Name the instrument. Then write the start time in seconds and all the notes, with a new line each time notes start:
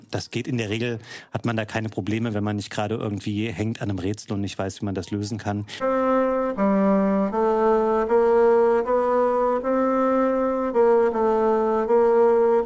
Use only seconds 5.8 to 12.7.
bassoon
5.80 C4
6.57 G3
7.31 A3
8.08 A#3
8.84 B3
9.63 C4
10.73 A#3
11.12 A3
11.86 A#3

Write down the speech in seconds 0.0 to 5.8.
Das geht in der Regel, hat man da keine Probleme, wenn man nicht gerade irgendwie hängt an einem Rätsel und nicht weiß, wie man das lösen kann,